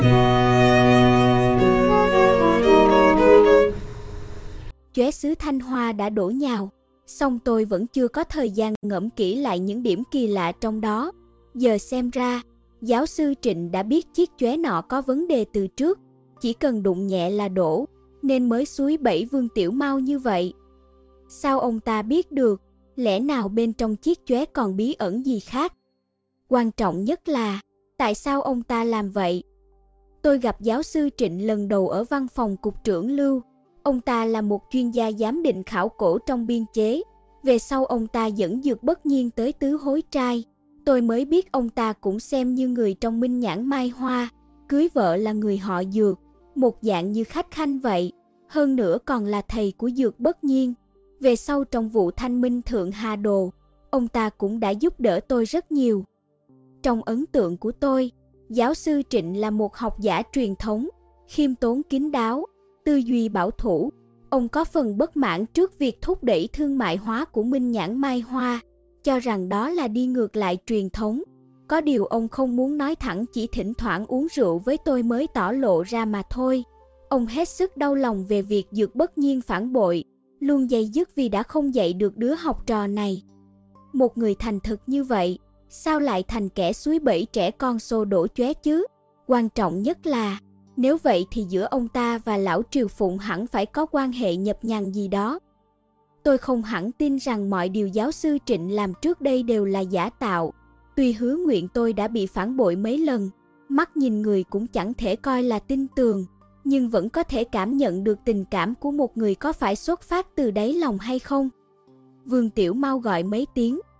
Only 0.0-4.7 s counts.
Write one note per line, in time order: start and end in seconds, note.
0.00 1.57 B2
0.00 2.11 B3
0.00 1.85 F#4
0.00 1.57 D#5
1.58 2.63 F#3
1.58 2.62 C#5
1.85 2.08 G#4
2.08 3.15 A#3
2.08 2.34 F#4
2.35 2.61 E4
2.62 3.15 G3
2.62 3.67 D#4
2.62 2.88 D#5
2.90 3.16 C#5
3.15 3.68 G#3
3.15 3.43 B4
3.44 3.71 C#5